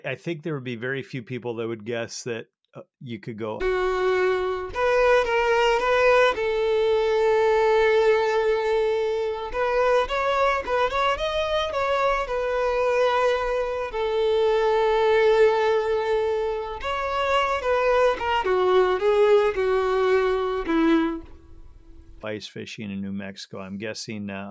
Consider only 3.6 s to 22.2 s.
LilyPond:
\new Staff \with { instrumentName = "violin" } { \time 4/4 \tempo 4 = 109 fis'2 b'4 ais'4 | b'4 a'2.~ | a'2~ a'8. b'4 cis''16~ | cis''8. b'8 cis''8 dis''4 cis''4 b'16~ |
b'2~ b'8. a'4~ a'16~ | a'1 | cis''4. b'4 ais'8 fis'4 | gis'4 fis'2 e'4 | }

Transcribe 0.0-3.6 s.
I think there would be very few people that would guess that you could go